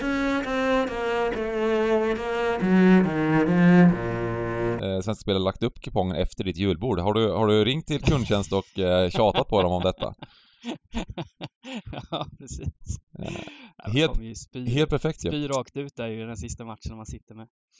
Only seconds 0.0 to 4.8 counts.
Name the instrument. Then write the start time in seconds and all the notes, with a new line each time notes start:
cello
0.00 C#4
0.44 C4
0.87 A#3
1.34 A3
2.16 A#3
2.61 F#3
3.04 D#3
3.47 F3
3.92 A#2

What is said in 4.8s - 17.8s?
Svenska Spel har lagt upp kupongen efter ditt julbord. Har du, har du ringt till kundtjänst och eh, tjatat på dem om detta? ja, precis. Eh, helt, spy, helt perfekt ju. Spy rakt ut där ju den sista matchen man sitter med.